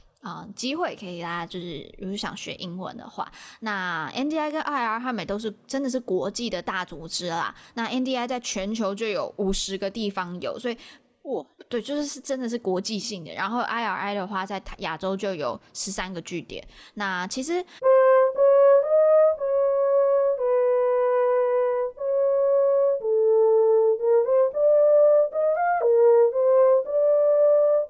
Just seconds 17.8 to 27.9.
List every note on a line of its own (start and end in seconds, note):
17.82 18.33 C5
18.35 18.83 C#5
18.83 19.34 D#5
19.37 20.37 C#5
20.37 21.93 B4
21.97 23.00 C#5
23.00 23.99 A4
23.99 24.24 A#4
24.24 24.50 C5
24.53 25.31 D5
25.31 25.55 D#5
25.55 25.81 F5
25.81 26.31 A#4
26.31 26.83 C5
26.85 27.88 D5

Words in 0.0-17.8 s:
啊、呃，机会可以大家就是，如果想学英文的话，那 NDI 跟 IR 他们都是真的是国际的大组织啦。那 NDI 在全球就有五十个地方有，所以 哇，对，就是是真的是国际性的。然后 IRI 的话，在亚洲就有十三个据点。那其实